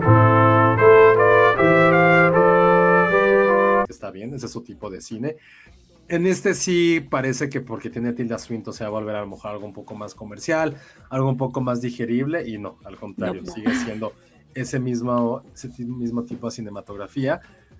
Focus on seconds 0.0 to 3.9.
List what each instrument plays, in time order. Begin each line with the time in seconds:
0.00 tuba A2, trombone C4, horn E4, trumpet A4
0.77 tuba A3, trombone E4, horn A4, trumpet C5
1.14 trombone F4, horn B4, trumpet D5
1.55 tuba E3, trombone G4, horn C5, trumpet E5
1.92 trumpet F5
2.32 tuba F3, trombone A4, trumpet D5
3.09 tuba G3, trombone G4, horn B4
3.48 trombone F4